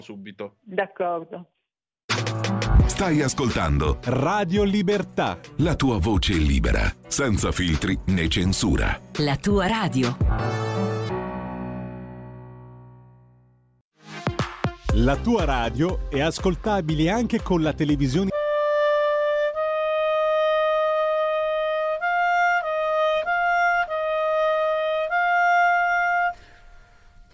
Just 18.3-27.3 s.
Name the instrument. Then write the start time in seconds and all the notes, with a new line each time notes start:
clarinet
18.30 D5
19.53 D#5
22.00 F5
22.62 D#5
23.24 F5
23.87 D#5
25.08 F5